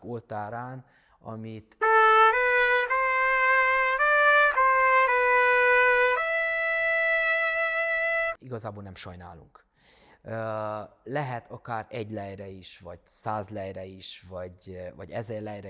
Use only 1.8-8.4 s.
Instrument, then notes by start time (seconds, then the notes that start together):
trumpet
1.81 A4
2.32 B4
2.89 C5
3.98 D5
4.55 C5
5.07 B4
6.16 E5